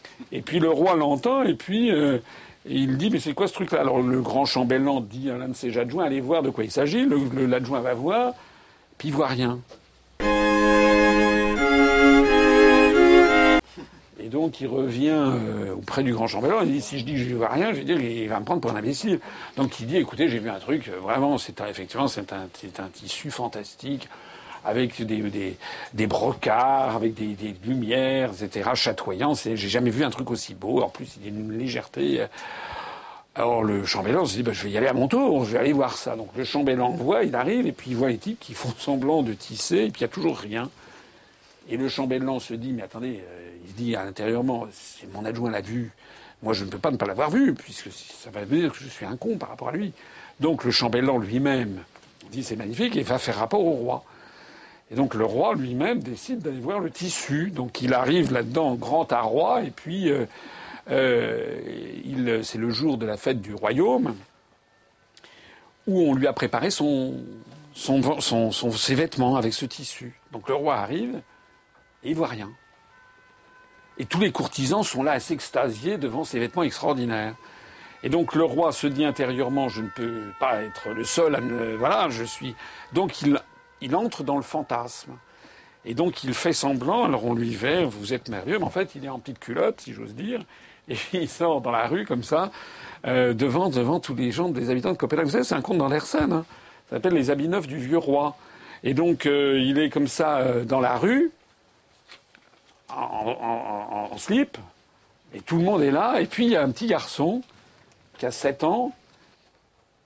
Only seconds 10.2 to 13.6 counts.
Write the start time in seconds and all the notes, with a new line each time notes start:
10.20 G#3 D#4 C5 G#5
11.55 C#4 G#4 F5
12.24 C4 D#4 G#5
12.91 C#4 F4 F5
13.27 C4 D#4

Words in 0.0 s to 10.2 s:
et puis le roi l'entend, et puis et il dit, mais c'est quoi ce truc-là? Alors le grand chambellan dit à l'un de ses adjoints, allez voir de quoi il s'agit. L'adjoint va voir, puis il voit rien.